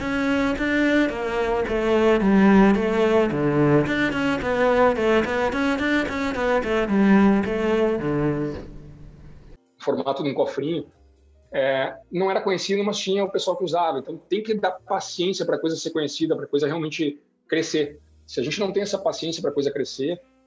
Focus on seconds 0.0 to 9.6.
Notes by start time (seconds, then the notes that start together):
0.00 C#4
0.58 D4
1.09 A#3
1.68 A3
2.20 G3
2.75 A3
3.31 D3
3.86 D4
4.12 C#4
4.41 B3
4.96 A3
5.25 B3
5.52 C#4
5.79 D4
6.08 C#4
6.35 B3
6.64 A3
6.88 G3
7.45 A3
7.99 D3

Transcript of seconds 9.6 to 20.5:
formato de um cofrinho é, não era conhecido, mas tinha o pessoal que usava. Então tem que dar paciência para a coisa ser conhecida, para a coisa realmente crescer. Se a gente não tem essa paciência para a coisa crescer,